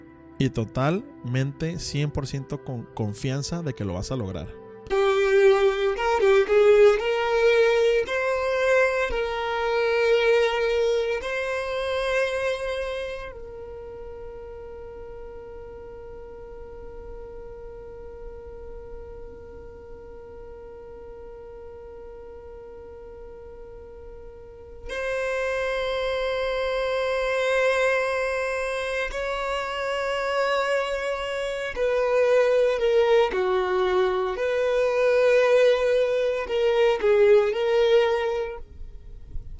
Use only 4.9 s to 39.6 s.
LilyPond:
\new Staff \with { instrumentName = "violin" } { \time 4/4 \tempo 4 = 57 g'4 ais'16 g'16 gis'8 ais'4 c''4 | ais'2 c''2 | ais'1~ | ais'1~ |
ais'2. c''4~ | c''2. cis''4~ | cis''4. b'4 ais'8 fis'4 | b'2 ais'8 gis'8 ais'4 | }